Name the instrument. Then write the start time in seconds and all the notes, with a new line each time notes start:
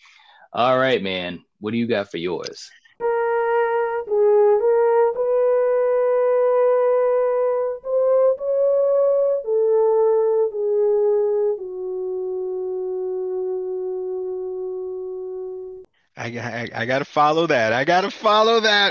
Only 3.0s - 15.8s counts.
horn
3.00 A#4
4.07 G#4
4.60 A#4
5.15 B4
7.83 C5
8.37 C#5
9.44 A4
10.50 G#4
11.57 F#4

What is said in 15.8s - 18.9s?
I, I, I gotta follow that. I gotta follow that.